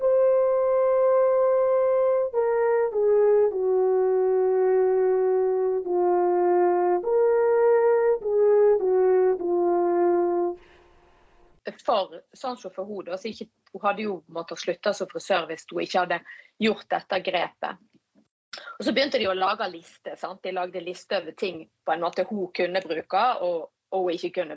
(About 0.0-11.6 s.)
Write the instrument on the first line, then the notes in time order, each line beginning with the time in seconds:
horn
0.00 C5
2.33 A#4
2.91 G#4
3.50 F#4
5.84 F4
7.03 A#4
8.21 G#4
8.79 F#4
9.39 F4